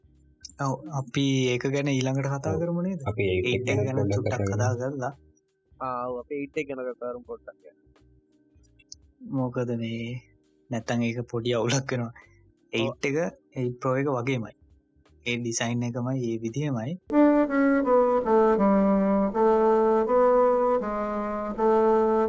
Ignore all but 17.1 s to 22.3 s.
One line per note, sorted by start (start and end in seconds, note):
17.10 17.47 D4
17.47 17.83 C#4
17.83 18.20 B3
18.24 18.57 A3
18.57 19.31 G3
19.33 20.06 A3
20.06 20.80 B3
20.80 21.54 G#3
21.56 22.29 A3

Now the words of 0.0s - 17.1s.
අපි ඒක ගැන ඊළඟට කතා කරමුණේ අපි ඒක ඒට ගැන චුට්ටක් කතා කරලා. ආව අප ඒට ගැන කතාරුම් පොට්ටක් මොකද මේ නැත්තන් ඒක පොඩි අවුලක් වෙනවා. ඒට් එක ඒ ප්‍රෝ එක වගේමයි. ඒ ඩිසයින් එකමයි ඒ විදිහමයි.